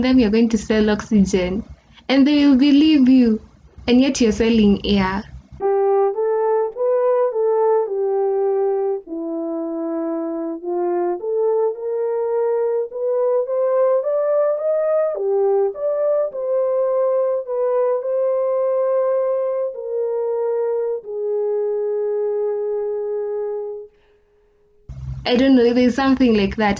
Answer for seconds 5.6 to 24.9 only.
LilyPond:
\new Staff \with { instrumentName = "horn" } { \time 4/4 \tempo 4 = 105 g'4 a'4 b'4 a'4 | g'2 e'2~ | e'8. f'4 a'4 ais'4~ ais'16~ | ais'8. b'4 c''4 d''4 dis''16~ |
dis''8. g'4 d''4 c''4~ c''16~ | c''8. b'4 c''2~ c''16~ | c''8. ais'2~ ais'16 gis'4~ | gis'1 | }